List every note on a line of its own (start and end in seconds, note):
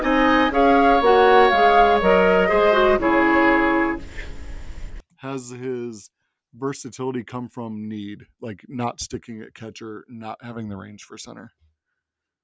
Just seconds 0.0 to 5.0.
0.00 0.49 C4
0.00 0.50 D#4
0.00 0.52 D#5
0.00 0.51 G#5
0.49 0.99 C#4
0.49 1.00 G#4
0.49 2.48 C#5
0.49 1.02 F5
1.00 1.50 A#3
1.00 1.53 F#4
1.00 1.49 F#5
1.49 2.01 G#3
1.49 2.01 G#4
1.49 1.99 F5
2.01 2.51 F#3
2.01 2.48 A#4
2.01 2.99 D#5
2.48 2.98 G#3
2.48 2.72 G#4
2.48 2.98 C5
2.72 2.97 F#4
2.98 3.98 C#3
2.98 3.98 E4
2.98 4.00 G#4
2.98 3.98 C#5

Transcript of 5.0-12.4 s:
has his versatility come from need, like not sticking at catcher, not having the range for center?